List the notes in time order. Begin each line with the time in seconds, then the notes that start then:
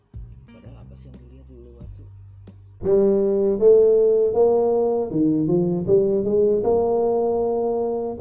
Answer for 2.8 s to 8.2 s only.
2.83 G3
3.59 A3
4.33 A#3
5.10 D#3
5.47 F3
5.87 G3
6.24 G#3
6.63 A#3